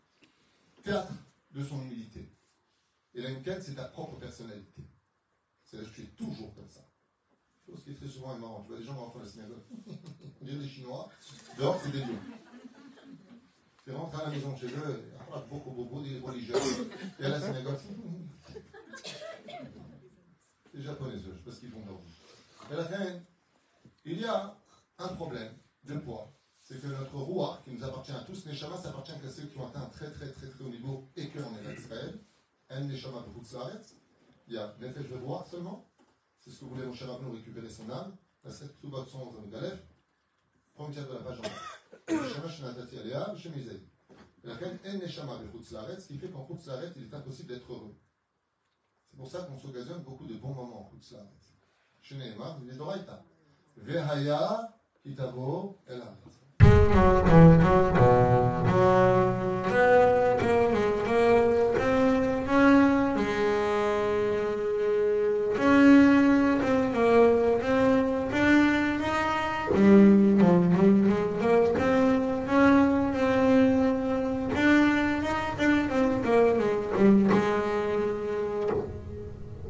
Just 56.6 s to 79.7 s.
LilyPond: \new Staff \with { instrumentName = "double bass" } { \time 4/4 \tempo 4 = 87 gis8 fis8 e8 fis8 b,4 fis4~ | fis8 b4 ais8 gis8 ais4 c'8~ | c'8 cis'4 gis2~ gis8~ | gis4 cis'4. c'8 ais4 |
c'4 d'4 dis'4 g4 | f8 g8 gis8 ais8 c'4 cis'4 | c'2 d'4 dis'8 d'8 | c'8 ais8 gis8 g8 gis2 | }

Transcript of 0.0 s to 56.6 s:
théâtre de son humilité. Et la c'est ta propre personnalité. C'est-à-dire que tu es toujours comme ça. Chose qui est très souvent est marrant. Tu vois des gens qui rentrent à la synagogue. On dirait des Chinois. Dehors, c'est des lions. Tu rentres à la maison de chez eux, et après, beaucoup, beaucoup, des religieux. Et à la synagogue, les japonais, eux, je sais pas ce qu'ils font dans Mais la fin, il y a un problème de poids. C'est que notre roi, qui nous appartient à tous, Neshama, ça appartient qu'à ceux qui ont atteint un très très très très haut niveau et que on est Israël. Un Neshama Bechutzaretz il y a Nefesh de roi seulement, c'est ce que voulait mon cher Abnou récupérer son âme, la Seth Ktuba 111 Aleph, première de la page en bas. Neshama Shenatati Alea, Shemizei. La reine est Neshama de Laret, ce qui fait qu'en Laret, il est impossible d'être heureux. C'est pour ça qu'on s'occasionne beaucoup de bons moments en Laret. Chez Nehemar, il est Doraita. Vehaya, Kitavo, El